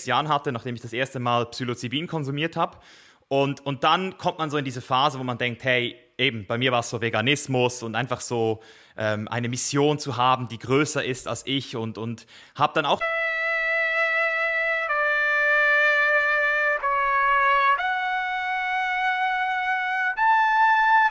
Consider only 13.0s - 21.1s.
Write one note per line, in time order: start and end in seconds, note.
13.00 14.88 E5
14.88 16.78 D5
16.81 17.76 C#5
17.77 20.16 F#5
20.16 21.10 A5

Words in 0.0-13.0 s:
Jahren hatte, nachdem ich das erste Mal Psilocybin konsumiert habe. Und, und dann kommt man so in diese Phase, wo man denkt, hey, eben, bei mir war es so Veganismus und einfach so ähm, eine Mission zu haben, die größer ist als ich und, und habe dann auch